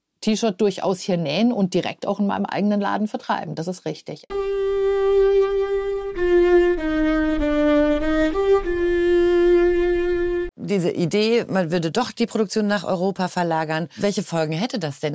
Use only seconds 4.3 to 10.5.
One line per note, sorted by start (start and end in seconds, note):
4.30 6.15 G4
6.15 6.77 F4
6.77 7.39 D#4
7.39 8.00 D4
8.00 8.31 D#4
8.32 8.63 G4
8.64 10.49 F4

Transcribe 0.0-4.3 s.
T-Shirt durchaus hier nähen und direkt auch in meinem eigenen Laden vertreiben. Das ist richtig.